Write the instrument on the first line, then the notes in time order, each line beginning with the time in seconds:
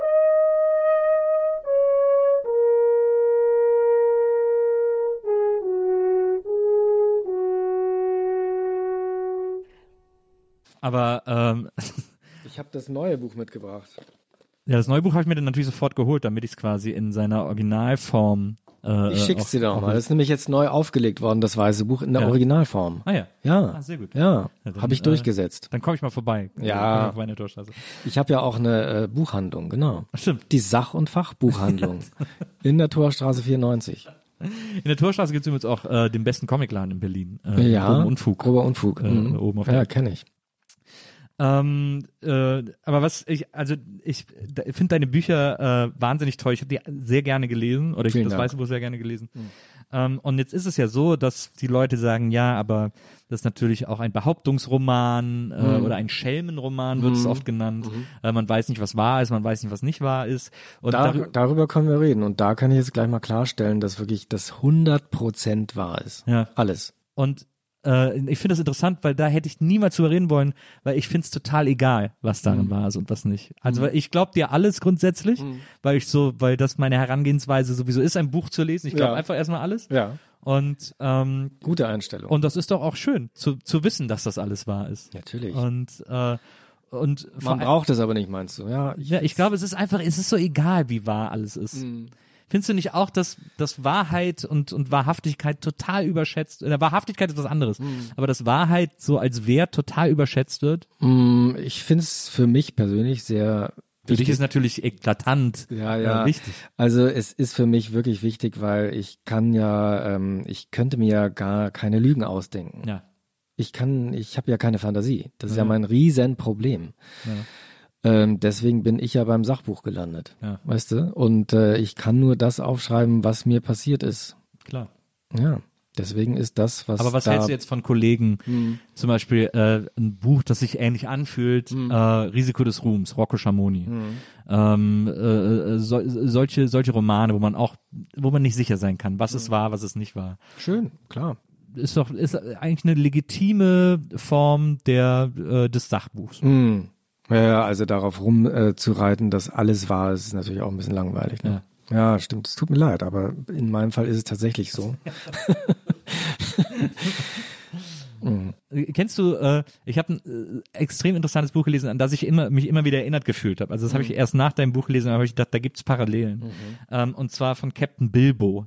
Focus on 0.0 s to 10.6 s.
horn
0.00 D#5
1.63 C#5
2.44 A#4
5.23 G#4
5.61 F#4
6.44 G#4
7.24 F#4